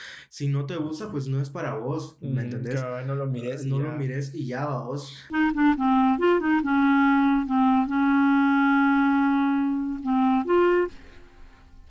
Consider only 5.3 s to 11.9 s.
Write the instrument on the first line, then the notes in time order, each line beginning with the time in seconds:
clarinet
5.30 D#4
5.54 D4
5.76 C4
6.18 F4
6.40 D#4
6.62 C#4
7.45 C4
7.86 C#4
10.02 C4
10.45 F4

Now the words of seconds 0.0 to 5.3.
Si no te gusta, pues no es para vos, ¿me mm, entendés? no lo mires. No lo mires y ya, vos.